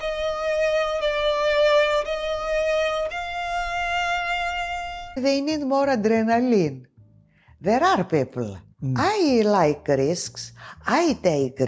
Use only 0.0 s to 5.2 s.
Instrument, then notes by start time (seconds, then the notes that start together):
violin
0.00 D#5
1.01 D5
2.05 D#5
3.10 F5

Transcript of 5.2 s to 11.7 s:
they need more adrenaline. There are people. I like risks. I take